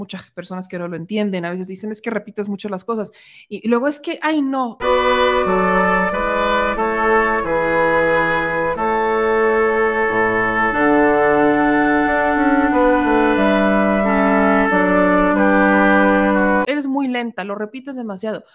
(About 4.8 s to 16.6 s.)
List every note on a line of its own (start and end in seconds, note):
4.80 5.45 B3
4.80 6.11 F#4
4.80 5.45 B4
4.80 6.79 D5
5.45 6.11 F#3
5.45 6.12 A4
6.11 6.75 G#3
6.11 10.71 E4
6.11 6.76 B4
6.75 7.41 A3
6.75 7.42 A4
6.75 7.45 C#5
7.43 8.75 E3
7.43 8.75 G#4
7.43 8.77 B4
8.75 10.07 A3
8.75 12.71 A4
8.75 10.73 C#5
10.08 10.73 A2
10.71 12.05 D3
10.71 14.01 D4
10.71 13.36 F#5
12.06 12.35 D4
12.35 12.68 C#4
12.71 13.04 B3
12.71 14.03 B4
13.04 13.36 A3
13.36 14.68 G3
13.36 14.68 E5
14.03 14.70 C#4
14.03 15.35 A4
14.70 15.32 F#3
14.70 16.65 D4
14.70 15.35 D5
15.32 16.64 G3
15.32 16.33 G4
15.32 16.65 B4
16.33 16.65 F#4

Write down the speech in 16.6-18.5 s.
eres muy lenta, lo repites demasiado.